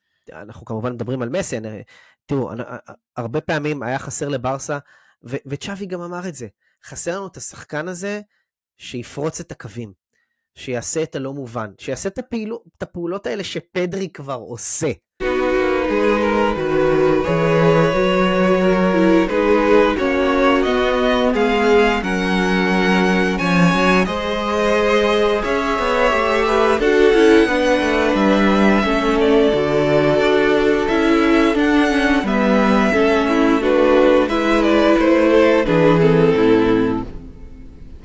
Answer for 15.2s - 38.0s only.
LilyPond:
<<
  \new Staff \with { instrumentName = "violin" } { \time 4/4 \tempo 4 = 88 b'2. cis''4~ | cis''2 b'4 cis''4 | dis''4 f''4 fis''2 | gis''4 dis''2 e''4~ |
e''4 fis''2 e''4~ | e''8 d''2~ d''8 e''4 | fis''4 e''2 b'4 | e''8 d''8 c''4 b'8 a'4. | }
  \new Staff \with { instrumentName = "violin" } { \time 4/4 fis'4 gis'8 ais'8 b'2~ | b'4 ais'4 gis'4 fis'4~ | fis'4 gis'4 ais'2 | cis''4 c''2 cis''4~ |
cis''8 b'8 a'4 b'2 | a'1~ | a'4 b'4 a'8 e'8 fis'4 | b'4. a'8 gis'4 e'4 | }
  \new Staff \with { instrumentName = "viola" } { \time 4/4 dis'2 fis'4 gis'4 | fis'4. e'8 dis'4 cis'4 | b2 cis'2~ | cis'4 gis'2. |
g'4 fis'8 e'8 d'2 | cis'4 fis'2 e'4 | d'8 cis'8 b4 cis'4 d'4 | e'2 d'8 c'4. | }
  \new Staff \with { instrumentName = "cello" } { \time 4/4 b8 ais8 gis4 dis4 e4 | fis2 gis4 ais4 | b4 gis4 fis2 | f8 fis8 gis2 cis'8 b8 |
a4 d'8 cis'8 b8 a8 g4 | a4 d4 d'4 cis'4 | d'4 g4 a2 | gis4 a4 e4 a,4 | }
>>